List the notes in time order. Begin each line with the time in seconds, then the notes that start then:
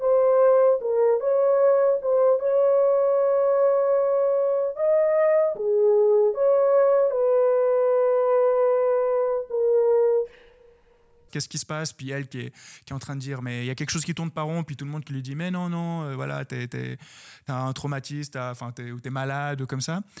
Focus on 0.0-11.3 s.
0.00 C5
0.81 A#4
1.20 C#5
2.01 C5
2.39 C#5
4.76 D#5
5.56 G#4
6.34 C#5
7.10 B4
9.49 A#4